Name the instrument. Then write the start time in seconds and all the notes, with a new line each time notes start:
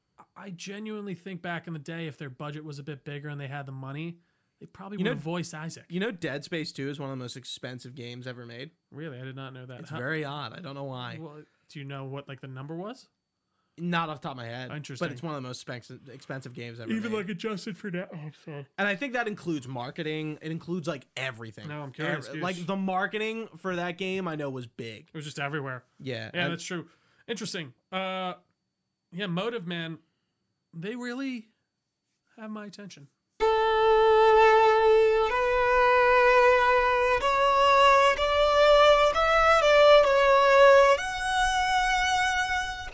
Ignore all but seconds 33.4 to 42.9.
violin
33.40 A4
35.30 B4
37.21 C#5
38.17 D5
39.14 E5
39.61 D5
40.04 C#5
40.97 F#5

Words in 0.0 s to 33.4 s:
I genuinely think back in the day, if their budget was a bit bigger and they had the money, they probably would know- have voiced Isaac. you know, Dead Space Two is one of the most expensive games ever made. Really, I did not know that. It's How- very odd. I don't know why. well, do you know what like the number was? Not off the top of my head. Interesting. But it's one of the most expensive, games ever Even made. Like adjusted for that. Oh, sorry. and I think that includes marketing. It includes like everything. No, I'm curious, Every- Like the marketing for that game, I know was big. It was just everywhere. Yeah. Yeah, and- that's true. Interesting. Uh, yeah, Motive Man, they really have my attention.